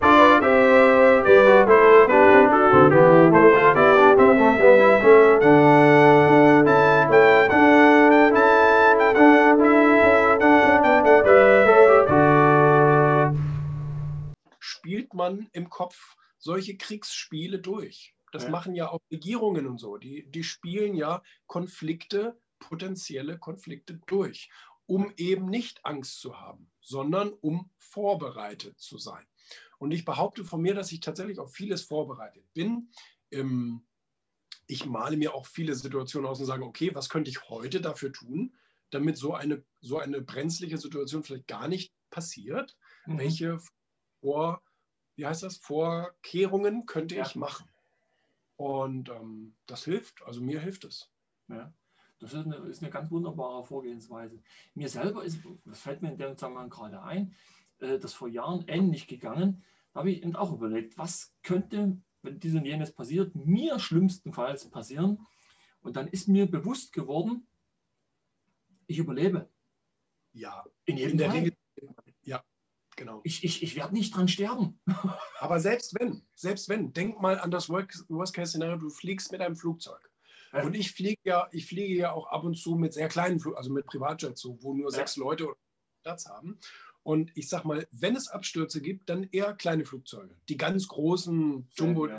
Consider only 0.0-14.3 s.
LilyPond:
<<
  \new Staff \with { instrumentName = "trumpet" } { \time 4/4 \tempo 4 = 144 d''4 e''2 d''4 | c''4 b'4 a'4 g'4 | c''4 d''4 e''2~ | e''4 fis''2. |
a''4 g''4 fis''4. g''8 | a''4. g''8 fis''4 e''4~ | e''4 fis''4 g''8 fis''8 e''4~ | e''4 d''2. | }
  \new Staff \with { instrumentName = "horn" } { \time 4/4 a'8 b'8 c''2 b'4 | a'4 g'4 fis'4 e'4~ | e'8 a'8 g'4. a'8 b'4 | a'1~ |
a'4 cis''4 a'2~ | a'1~ | a'2 d''2 | cis''4 a'2. | }
  \new Staff \with { instrumentName = "trombone" } { \time 4/4 f'4 g'2~ g'8 fis'8 | e'4 d'4. c'8 b4 | a8 f'8 e'8 d'8 c'8 a8 b8 e'8 | cis'4 d'2. |
e'2 d'2 | e'2 d'4 e'4~ | e'4 d'2 b'4 | a'8 g'8 fis'2. | }
  \new Staff \with { instrumentName = "tuba" } { \time 4/4 d'4 c'2 g4 | a4 b8 c'8 d'8 d8 e4 | a4 b4 c'4 g4 | a4 d2 d'4 |
cis'4 a4 d'2 | cis'2 d'2 | cis'4 d'8 cis'8 b8 a8 g4 | a4 d2. | }
>>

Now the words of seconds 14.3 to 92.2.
spielt man im Kopf solche Kriegsspiele durch. Das ja. machen ja auch Regierungen und so. Die, die spielen ja Konflikte potenzielle Konflikte durch, um eben nicht Angst zu haben, sondern um vorbereitet zu sein. Und ich behaupte von mir, dass ich tatsächlich auf vieles vorbereitet bin. Ich male mir auch viele Situationen aus und sage, okay, was könnte ich heute dafür tun, damit so eine, so eine brenzliche Situation vielleicht gar nicht passiert? Mhm. Welche Vor, wie heißt das, Vorkehrungen könnte ja. ich machen? Und ähm, das hilft, also mir hilft es. Ja. Das ist eine, ist eine ganz wunderbare Vorgehensweise. Mir selber ist, das fällt mir in dem Zusammenhang gerade ein, äh, das vor Jahren ähnlich gegangen. Da habe ich eben auch überlegt, was könnte, wenn dies und jenes passiert, mir schlimmstenfalls passieren. Und dann ist mir bewusst geworden, ich überlebe. Ja, in, jedem in der Fall. Regel. Ja, genau. Ich, ich, ich werde nicht dran sterben. Aber selbst wenn, selbst wenn, denk mal an das Worst-Case-Szenario, du fliegst mit einem Flugzeug. Und ich fliege ja, ich fliege ja auch ab und zu mit sehr kleinen Flug, also mit Privatjets, so, wo nur ja. sechs Leute Platz haben. Und ich sag mal, wenn es Abstürze gibt, dann eher kleine Flugzeuge. Die ganz großen Jumbo, ja.